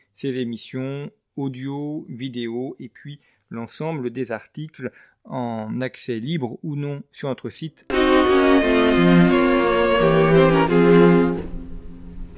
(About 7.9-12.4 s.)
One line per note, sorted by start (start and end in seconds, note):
7.90 8.24 C4
7.90 8.28 D#4
7.90 8.61 F#4
7.90 9.30 D#5
8.27 8.61 A#3
8.27 8.62 C#4
8.61 8.96 A3
8.61 9.63 C4
8.61 9.99 F4
8.96 9.30 F3
9.30 9.99 A#3
9.30 10.33 C#5
9.63 10.32 A#3
9.99 10.68 E3
9.99 10.68 G4
10.34 10.49 C4
10.34 10.52 C5
10.49 10.67 C#4
10.49 10.69 A#4
10.68 11.37 F3
10.68 11.37 C4
10.68 11.37 F4
10.68 11.38 G#4